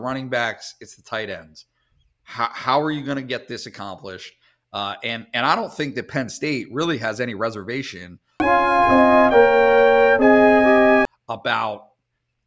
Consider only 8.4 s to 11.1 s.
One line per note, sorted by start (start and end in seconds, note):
8.40 8.84 C#4
8.40 9.32 F4
8.40 8.89 F5
8.40 9.30 G#5
8.89 9.32 C4
8.89 9.32 D#5
9.30 10.18 A#3
9.30 10.19 A#4
9.30 10.19 C#5
9.30 10.18 G5
10.18 11.05 C4
10.18 10.63 G#4
10.18 11.05 D#5
10.18 11.05 G#5
10.64 11.05 G4